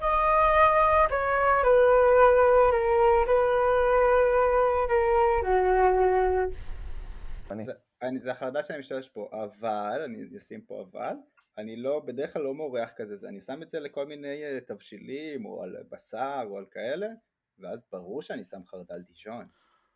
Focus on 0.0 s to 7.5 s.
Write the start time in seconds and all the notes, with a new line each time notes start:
0.00 D#5
1.10 C#5
1.63 B4
2.71 A#4
3.26 B4
4.88 A#4
5.42 F#4